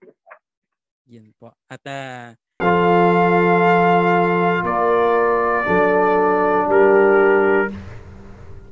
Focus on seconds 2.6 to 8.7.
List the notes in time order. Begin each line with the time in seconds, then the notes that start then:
2.60 F3 F4 A4 F5
4.63 A#3 A#4 D5
5.64 F#3 D4 A4
6.67 G3 G4 A#4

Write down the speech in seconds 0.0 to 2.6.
Yun po. At uh,